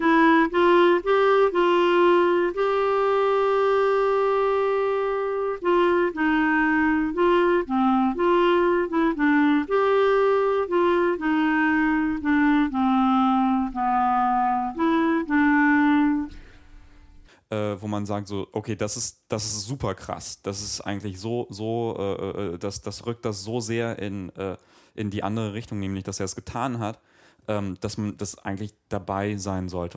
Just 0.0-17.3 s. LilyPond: \new Staff \with { instrumentName = "clarinet" } { \time 4/4 \tempo 4 = 118 e'4 f'4 g'4 f'4~ | f'4 g'2.~ | g'2. f'4 | dis'2 f'4 c'4 |
f'4. e'8 d'4 g'4~ | g'4 f'4 dis'2 | d'4 c'2 b4~ | b4 e'4 d'2 | }